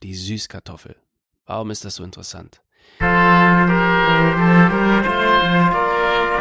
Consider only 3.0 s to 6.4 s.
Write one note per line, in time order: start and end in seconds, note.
3.00 4.03 F3
3.00 3.68 F4
3.00 3.67 A4
3.00 5.72 C5
3.68 5.04 G4
3.68 4.36 A#4
4.04 4.36 E3
4.36 4.70 F3
4.36 4.70 A4
4.70 5.04 G3
4.70 5.03 A#4
5.03 5.40 A3
5.03 6.40 F4
5.03 5.71 C5
5.41 5.72 F3
5.72 6.40 A#3
5.72 6.40 A#4
5.72 6.40 D5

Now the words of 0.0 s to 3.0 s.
die Süßkartoffel. Warum ist das so interessant?